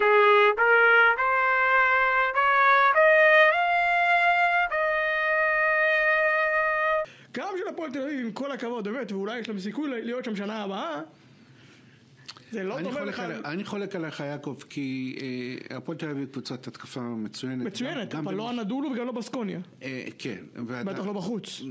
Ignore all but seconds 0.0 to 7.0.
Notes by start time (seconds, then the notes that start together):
0.00 G#4
0.57 A#4
1.17 C5
2.34 C#5
2.94 D#5
3.51 F5
4.70 D#5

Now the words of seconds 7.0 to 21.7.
גם של הפועל תל אביב, עם כל הכבוד, באמת, ואולי יש להם סיכוי להיות שם שנה הבאה, זה לא דומה בכלל. על, אני חולק עליך יעקב, כי אה, הפועל תל אביב קבוצת התקפה מצוינת. מצוינת, אבל לא הנדולו וגם לא בסקוניה. אה, כן. בטח לא בחוץ.